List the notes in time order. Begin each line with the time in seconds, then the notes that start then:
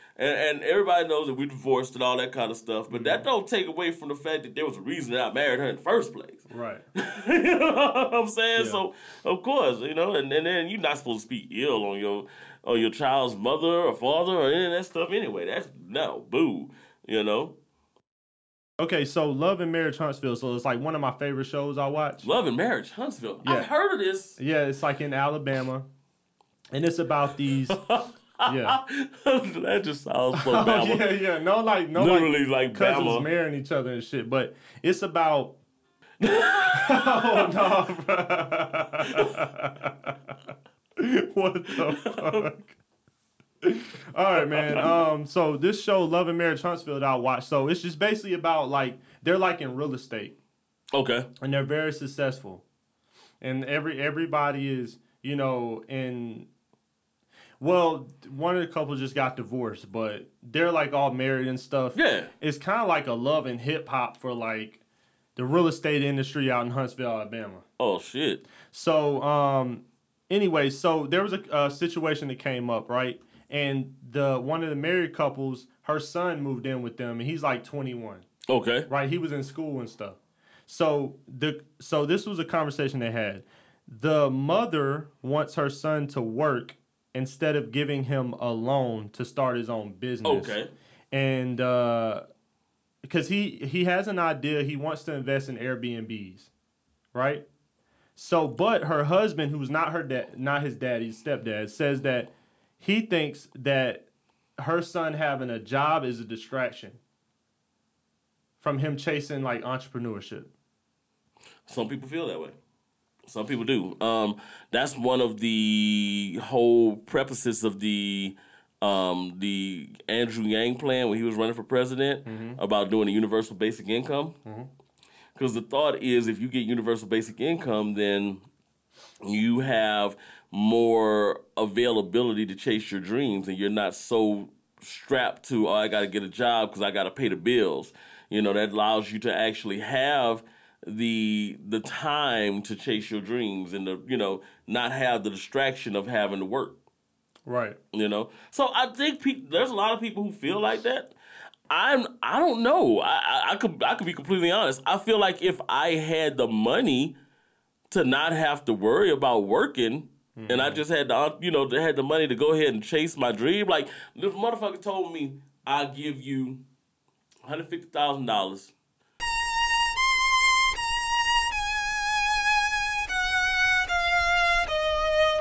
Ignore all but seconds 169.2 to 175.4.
169.20 A#5
169.96 C6
170.75 A#5
171.51 G#5
173.08 F#5
173.88 F5
174.67 D#5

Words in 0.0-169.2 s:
And, and everybody knows that we divorced and all that kind of stuff, but that mm-hmm. don't take away from the fact that there was a reason that I married her in the first place. Right. you know what I'm saying? Yeah. So of course, you know, and, and then you're not supposed to speak ill on your on your child's mother or father or any of that stuff anyway. That's no boo. You know? Okay, so Love and Marriage Huntsville. So it's like one of my favorite shows I watch. Love and Marriage, Huntsville. Yeah. I've heard of this. Yeah, it's like in Alabama, and it's about these. yeah. that just sounds so Oh, yeah, yeah. No, like no, Literally like cousins Bama. marrying each other and shit. But it's about. oh no! bro. what the fuck? All right, man. Um, so this show, Love and Marriage Huntsville, that I watched. So it's just basically about like they're like in real estate. Okay. and they're very successful and every everybody is you know in well one of the couples just got divorced but they're like all married and stuff Yeah. it's kind of like a love and hip-hop for like the real estate industry out in huntsville alabama Oh shit. so um anyway so there was a, a situation that came up right and the one of the married couples her son moved in with them and he's like 21 Okay. right? He was in school and stuff. So the so this was a conversation they had. The mother wants her son to work instead of giving him a loan to start his own business. Okay. And uh because he he has an idea, he wants to invest in Airbnbs, right? So, but her husband, who's not her dad, not his dad, his stepdad, says that he thinks that her son having a job is a distraction from him chasing like entrepreneurship. Some people feel that way. Some people do. Um, that's one of the whole prefaces of the um, the Andrew Yang plan when he was running for president about doing a universal basic income. Because the thought is, if you get universal basic income, then you have more availability to chase your dreams, and you're not so strapped to, oh, I got to get a job because I got to pay the bills. You know, that allows you to actually have the the time to chase your dreams and the you know not have the distraction of having to work. Right. you know? So i think pe- there's a lot of people who feel like that. I'm i don't know. I, I i could i could be completely honest. I feel like if i had the money to not have to worry about working and i just had the you know had the money to go ahead and chase my dream. Like this motherfucker told me i'll give you $150000